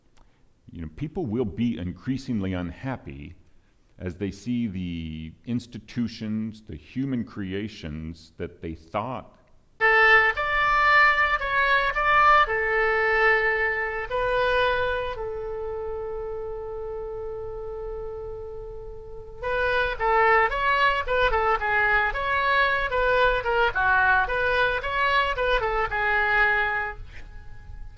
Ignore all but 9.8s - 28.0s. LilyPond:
\new Staff \with { instrumentName = "oboe" } { \time 4/4 \tempo 4 = 112 a'4 d''2 cis''4 | d''4 a'2. | b'2 a'2~ | a'1~ |
a'2 b'4 a'4 | cis''4 b'8 a'8 gis'4 cis''4~ | cis''8 b'4 ais'8 fis'4 b'4 | cis''4 b'8 a'8 gis'2 | }